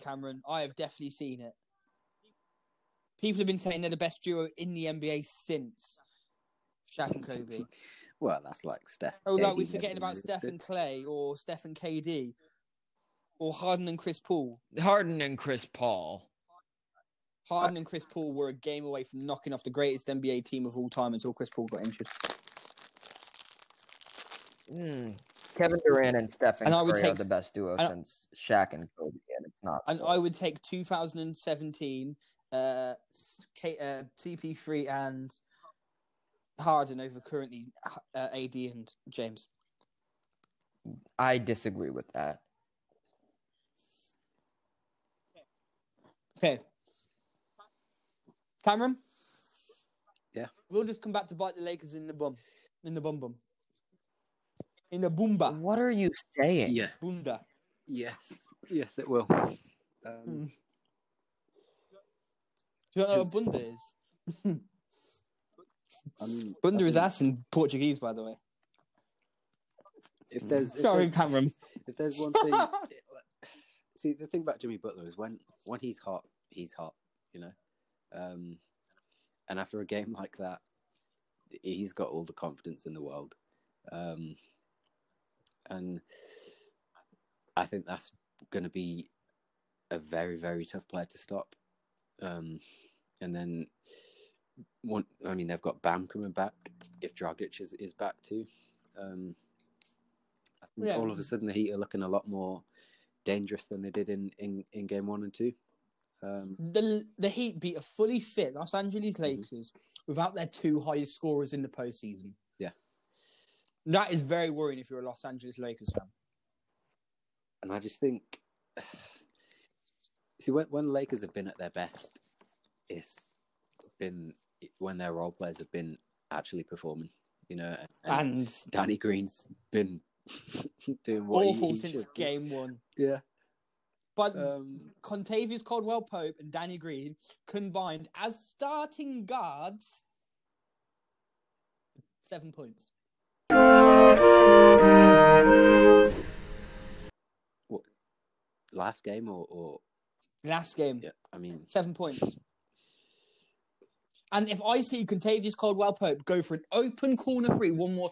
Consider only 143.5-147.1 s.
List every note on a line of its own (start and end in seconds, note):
143.50 144.17 A3
143.50 144.15 C4
143.50 144.17 C5
143.50 143.82 F5
143.84 144.15 D#5
144.15 144.45 A#3
144.15 144.78 F4
144.15 145.77 A#4
144.15 144.78 D5
144.45 144.77 G#3
144.78 145.13 G3
144.78 146.07 D#4
144.78 145.43 D#5
145.13 145.45 D#3
145.45 146.10 G#3
145.45 146.10 C5
145.77 146.09 G#4